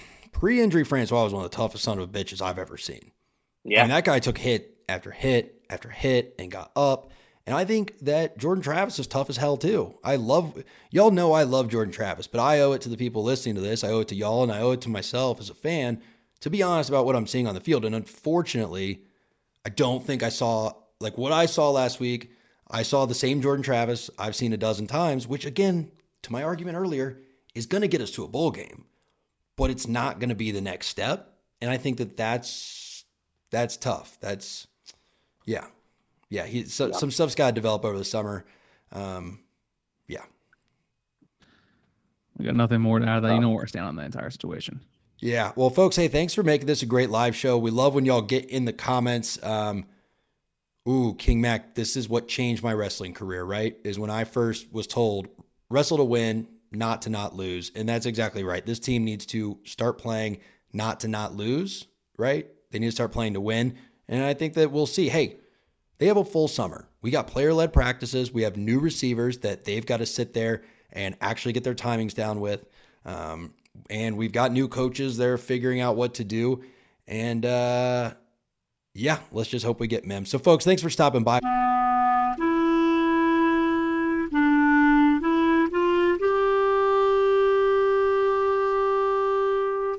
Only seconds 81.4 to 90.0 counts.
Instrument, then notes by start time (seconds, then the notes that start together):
clarinet
81.40 B3
82.37 E4
84.31 D4
85.20 E4
85.70 F4
86.18 G4